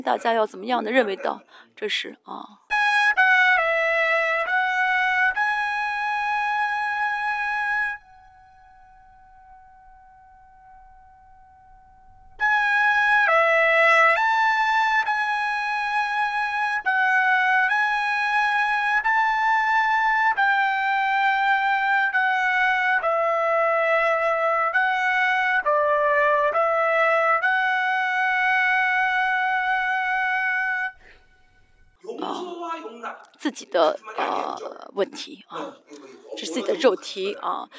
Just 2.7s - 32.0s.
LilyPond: \new Staff \with { instrumentName = "trumpet" } { \time 4/4 \tempo 4 = 68 gis''8 fis''8 e''4 fis''4 gis''4~ | gis''2 fis''2~ | fis''2. gis''4 | e''4 a''4 gis''2 |
fis''4 gis''4. a''4. | g''2 fis''4 e''4~ | e''4 fis''4 d''4 e''4 | fis''1 | }